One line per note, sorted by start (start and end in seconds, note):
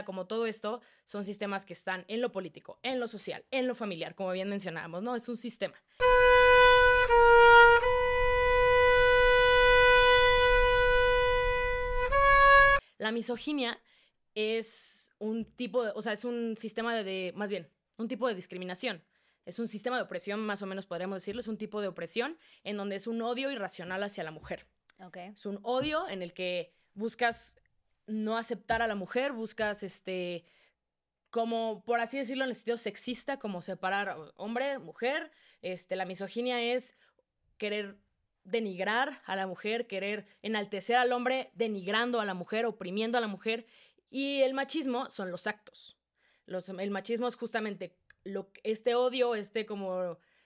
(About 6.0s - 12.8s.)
6.00 7.07 B4
7.08 7.80 A#4
7.81 12.09 B4
12.10 12.79 C#5